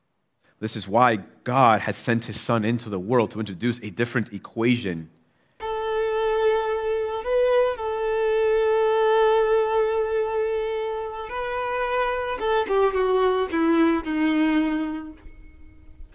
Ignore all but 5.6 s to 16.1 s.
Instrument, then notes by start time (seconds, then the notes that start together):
violin
5.60 A4
7.24 B4
7.76 A4
11.29 B4
12.39 A4
12.68 G4
12.94 F#4
13.51 E4
14.03 D#4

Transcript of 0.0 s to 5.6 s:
This is why God has sent his son into the world to introduce a different equation,